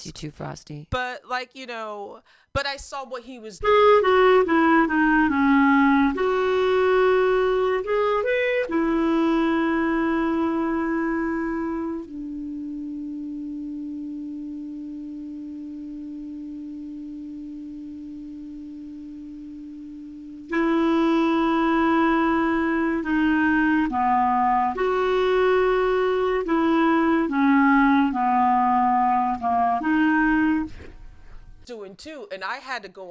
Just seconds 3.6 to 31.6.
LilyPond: \new Staff \with { instrumentName = "clarinet" } { \time 4/4 \tempo 4 = 71 gis'8 fis'8 e'8 dis'8 cis'4 fis'4~ | fis'4 gis'8 b'8 e'2~ | e'2 d'2~ | d'1~ |
d'1 | e'2. dis'4 | b4 fis'2 e'4 | cis'4 b4. ais8 dis'4 | }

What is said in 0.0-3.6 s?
you too, Frosty. But like you know, but I saw what he was